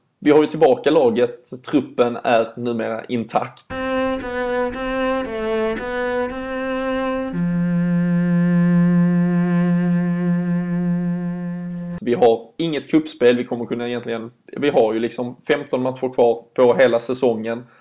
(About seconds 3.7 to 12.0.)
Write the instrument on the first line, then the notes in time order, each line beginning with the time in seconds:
cello
3.70 C4
4.21 B3
4.73 C4
5.25 A3
5.78 B3
6.30 C4
7.32 F3